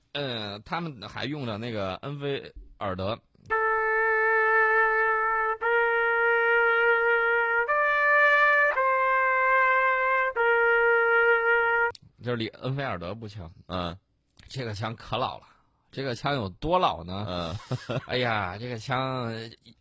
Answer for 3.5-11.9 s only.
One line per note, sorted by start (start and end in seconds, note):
3.50 5.58 A4
5.61 7.67 A#4
7.67 8.72 D5
8.75 10.33 C5
10.36 11.91 A#4